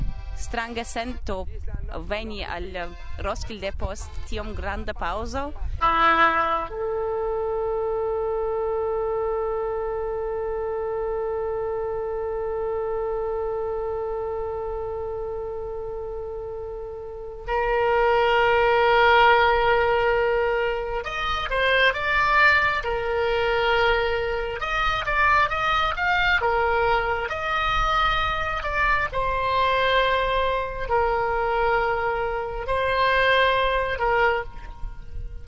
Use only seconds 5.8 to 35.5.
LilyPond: \new Staff \with { instrumentName = "oboe" } { \time 4/4 \tempo 4 = 67 e'4 a'2.~ | a'1~ | a'1~ | a'4 ais'2.~ |
ais'4 dis''8 c''8 d''4 ais'4~ | ais'4 dis''8 d''8 dis''8 f''8 ais'4 | dis''4. d''8 c''2 | ais'2 c''4. ais'8 | }